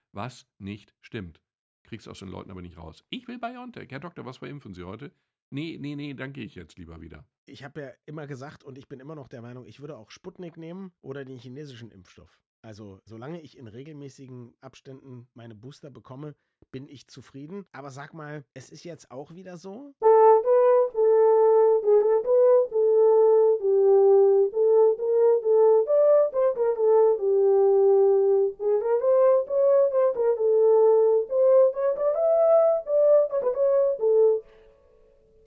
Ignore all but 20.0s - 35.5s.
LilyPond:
\new Staff \with { instrumentName = "horn" } { \time 4/4 \tempo 4 = 133 a'4 b'4 a'2 | gis'8 a'8 b'4 a'2 | g'2 a'4 ais'4 | a'4 d''4 c''8 ais'8 a'4 |
g'2. gis'8 ais'8 | c''4 cis''4 c''8 ais'8 a'4~ | a'4 c''4 cis''8 d''8 e''4~ | e''8 d''4 cis''16 b'16 cis''4 a'4 | }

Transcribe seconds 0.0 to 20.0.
Was nicht stimmt. Kriegst aus den Leuten aber nicht raus. Ich will BioNTech. Herr Doktor, was verimpfen Sie heute? Nee, nee, nee, dann gehe ich jetzt lieber wieder. Ich habe ja immer gesagt und ich bin immer noch der Meinung, ich würde auch Sputnik nehmen oder den chinesischen Impfstoff. Also, solange ich in regelmäßigen Abständen meine Booster bekomme, bin ich zufrieden. Aber sag mal, es ist jetzt auch wieder so.